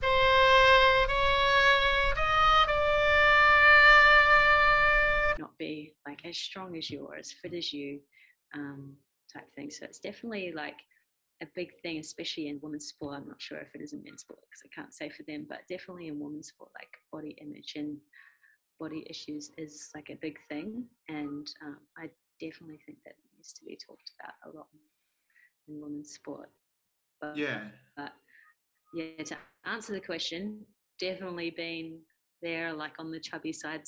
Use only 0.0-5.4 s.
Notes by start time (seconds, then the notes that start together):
0.02 C5
1.07 C#5
2.15 D#5
2.67 D5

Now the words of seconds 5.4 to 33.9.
not be like as strong as you or as fit as you, um, type thing. So it's definitely like a big thing, especially in women's sport. I'm not sure if it is in men's sport because I can't say for them, but definitely in women's sport, like body image and body issues is like a big thing. And um, I definitely think that needs to be talked about a lot in women's sport. But, yeah. But yeah, to answer the question, definitely been there, like on the chubby side,